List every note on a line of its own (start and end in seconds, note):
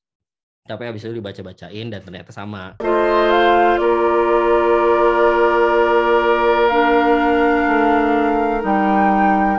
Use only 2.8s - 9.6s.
2.80 3.77 A3
2.80 6.69 F4
2.80 3.80 C5
2.80 3.30 D#5
3.30 3.77 F5
3.77 7.66 A#3
3.77 9.58 A#4
3.77 6.68 D5
6.68 8.60 D4
6.68 8.61 F5
7.66 8.63 A3
8.60 9.58 G3
8.60 9.57 D#4
8.60 9.58 G5